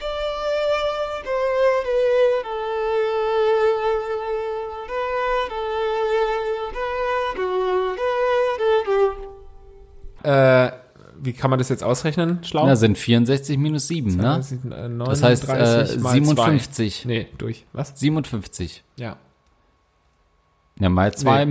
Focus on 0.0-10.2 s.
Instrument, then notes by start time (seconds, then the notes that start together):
violin
0.00 D5
1.25 C5
1.84 B4
2.43 A4
4.88 B4
5.49 A4
6.73 B4
7.36 F#4
7.97 B4
8.57 A4
8.85 G4